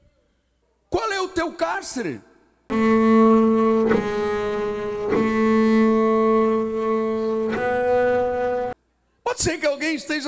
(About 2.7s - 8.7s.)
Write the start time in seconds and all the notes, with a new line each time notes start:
2.70 A3
3.92 G#3
5.14 A3
7.55 B3